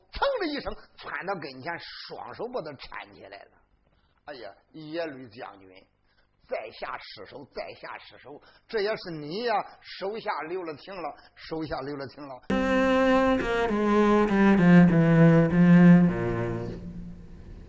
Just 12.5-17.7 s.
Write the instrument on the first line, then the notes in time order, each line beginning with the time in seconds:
cello
12.50 C4
13.40 A#3
13.69 G#3
14.29 G3
14.58 F3
14.90 E3
15.51 F3
16.08 A#2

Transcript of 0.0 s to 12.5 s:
噌的一声窜到跟前，双手把他搀起来了。哎呀，耶律将军，在下失手，在下失手，这也是你呀，手下留了情了，手下留了情了。